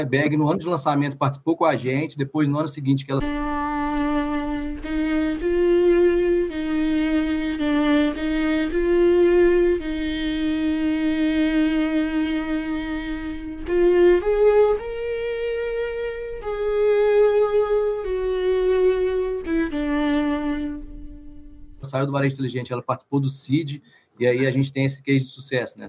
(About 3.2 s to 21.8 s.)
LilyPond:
\new Staff \with { instrumentName = "viola" } { \time 4/4 \tempo 4 = 109 d'2. dis'4 | f'2 dis'2 | d'4 dis'4 f'2 | dis'1~ |
dis'2. f'4 | gis'4 ais'2. | gis'2. fis'4~ | fis'4. e'8 d'2 | }